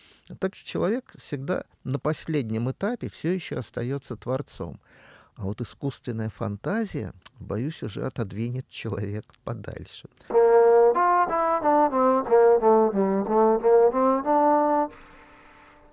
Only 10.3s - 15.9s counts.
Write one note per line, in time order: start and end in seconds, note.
10.30 10.94 A#3
10.94 11.27 F4
11.28 11.61 E4
11.61 11.90 D4
11.90 12.23 C4
12.28 12.59 A#3
12.59 12.91 A3
12.91 13.24 G3
13.27 13.59 A3
13.59 13.91 A#3
13.91 14.24 C4
14.24 14.89 D4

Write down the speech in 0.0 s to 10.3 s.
Так что человек всегда на последнем этапе все еще остается творцом. А вот искусственная фантазия, боюсь, уже отодвинет человека подальше.